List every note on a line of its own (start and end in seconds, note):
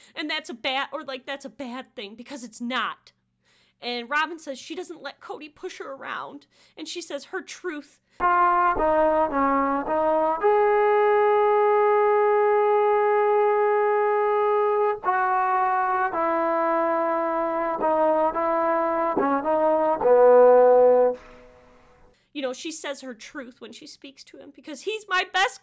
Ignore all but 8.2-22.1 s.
8.20 8.76 F4
8.78 9.30 D#4
9.30 9.86 C#4
9.86 10.40 D#4
10.40 14.99 G#4
15.04 16.12 F#4
16.12 17.79 E4
17.81 18.33 D#4
18.33 19.16 E4
19.18 19.43 C#4
19.43 19.99 D#4
20.03 21.14 B3